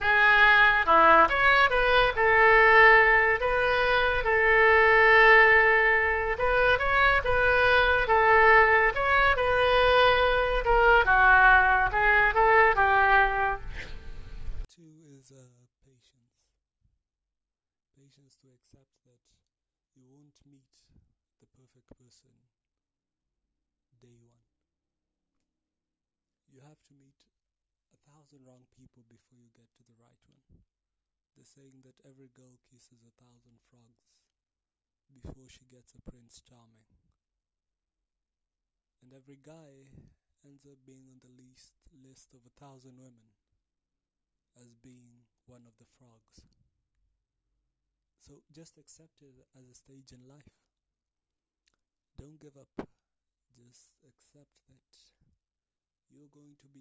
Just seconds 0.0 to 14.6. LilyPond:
\new Staff \with { instrumentName = "oboe" } { \time 4/4 \tempo 4 = 141 gis'2 e'4 cis''4 | b'4 a'2. | b'2 a'2~ | a'2. b'4 |
cis''4 b'2 a'4~ | a'4 cis''4 b'2~ | b'4 ais'4 fis'2 | gis'4 a'4 g'2 | }